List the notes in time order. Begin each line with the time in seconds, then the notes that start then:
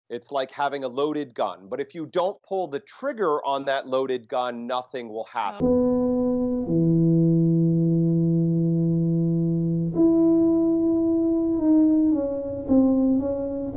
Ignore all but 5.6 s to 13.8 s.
5.60 B3
6.66 E3
9.95 E4
11.58 D#4
12.12 C#4
12.68 C4
13.19 C#4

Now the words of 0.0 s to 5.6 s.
It's like having a loaded gun, but if you don't pull the trigger on that loaded gun, nothing will happen.